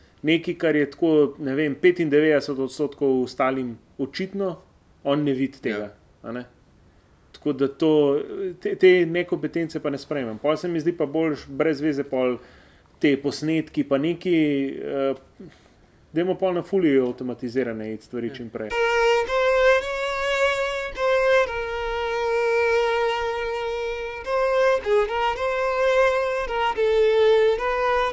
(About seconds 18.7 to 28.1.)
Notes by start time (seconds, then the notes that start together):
18.70 A#4
19.27 C5
19.81 C#5
20.96 C5
21.46 A#4
24.24 C5
24.84 G#4
25.08 A#4
25.36 C5
26.47 A#4
26.75 A4
27.58 B4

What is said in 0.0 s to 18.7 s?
nekaj, kar je tako, ne vem, 95 odstotkov ostalim očitno, on ne vidi tega. a Ne? Tako da to, te, te nekompetence pa ne sprejmem. Pa se mi zdi pa bolj brez veze pol te posnetki, pa neki, uh, da imamo pol na fuliju avtomatizirane stvari čim prej.